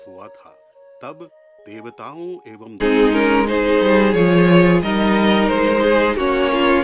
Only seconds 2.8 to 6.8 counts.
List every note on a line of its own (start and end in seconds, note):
2.80 3.80 G#3
2.80 3.12 C4
2.80 3.48 D#4
2.80 3.13 G#4
3.12 3.46 C#4
3.12 3.46 A#4
3.46 4.14 D#4
3.46 4.83 G#4
3.46 4.13 C5
3.81 4.14 G3
4.13 4.81 F3
4.13 4.83 F4
4.13 4.81 C#5
4.82 5.48 G3
4.82 6.18 D#4
4.82 5.82 A#4
4.82 5.47 D#5
5.47 6.16 G#3
5.47 6.15 C5
5.82 6.16 G#4
6.16 6.83 A#3
6.16 6.84 C#4
6.16 6.50 F#4
6.16 6.84 C#5
6.52 6.84 F4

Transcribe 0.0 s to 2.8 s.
हुआ था, तब देवताओं एवं